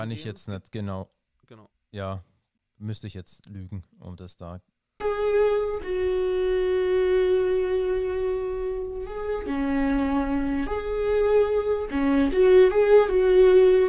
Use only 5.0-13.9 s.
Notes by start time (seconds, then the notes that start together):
5.00 G#4
5.82 F#4
9.06 G#4
9.46 C#4
10.66 G#4
11.90 C#4
12.32 F#4
12.70 G#4
13.08 F#4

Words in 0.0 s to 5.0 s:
Kann ich jetzt nicht genau, Genau. ja, müsste ich jetzt lügen, um das da,